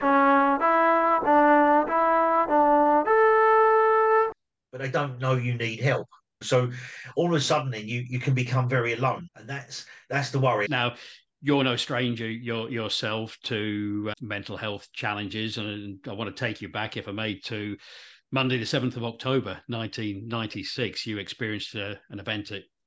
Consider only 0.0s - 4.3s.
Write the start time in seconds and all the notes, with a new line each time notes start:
0.01 C#4
0.60 E4
1.25 D4
1.87 E4
2.48 D4
3.05 A4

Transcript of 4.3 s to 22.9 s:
but they don't know you need help. So all of a sudden, then you you can become very alone, and that's that's the worry. Now, you're no stranger you're, yourself to uh, mental health challenges and i want to take you back if i may to Monday, the 7th of October, 1996, you experienced uh, an event at